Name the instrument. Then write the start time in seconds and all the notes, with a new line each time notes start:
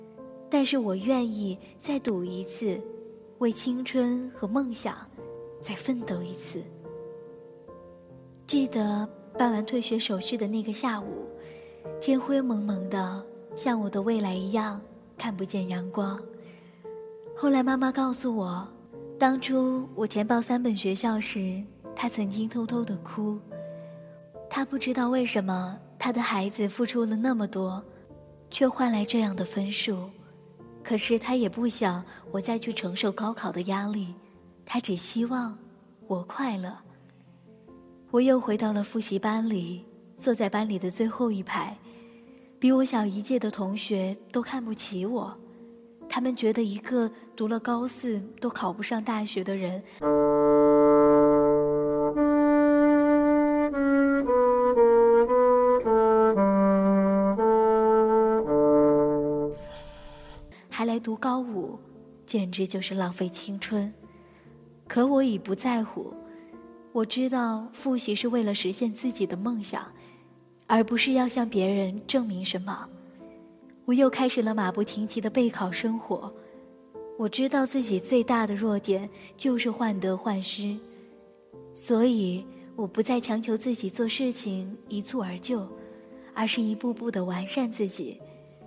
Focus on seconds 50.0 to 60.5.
bassoon
50.00 D3
52.14 D4
53.71 C#4
54.24 B3
54.74 A#3
55.26 B3
55.83 A3
56.33 G3
57.36 A3
58.44 D3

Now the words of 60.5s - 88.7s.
还来读高五，简直就是浪费青春。可我已不在乎，我知道复习是为了实现自己的梦想，而不是要向别人证明什么。我又开始了马不停蹄的备考生活。我知道自己最大的弱点就是患得患失，所以我不再强求自己做事情一蹴而就。而是一步步的完善自己。